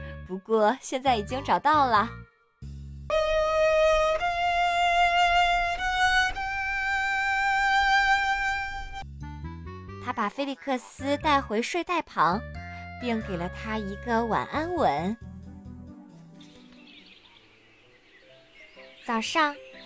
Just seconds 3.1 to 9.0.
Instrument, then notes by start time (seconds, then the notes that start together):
violin
3.10 D#5
4.20 F5
5.77 F#5
6.34 G5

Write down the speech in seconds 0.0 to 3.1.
不过现在已经找到了。”